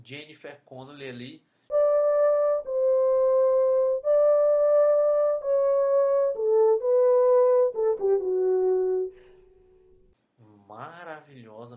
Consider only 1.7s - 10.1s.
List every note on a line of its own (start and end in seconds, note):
1.70 2.62 D5
2.65 4.03 C5
4.03 5.41 D5
5.41 6.34 C#5
6.35 6.80 A4
6.80 7.73 B4
7.74 7.97 A4
7.99 8.20 G4
8.20 9.12 F#4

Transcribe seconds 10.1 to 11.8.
maravilhosa.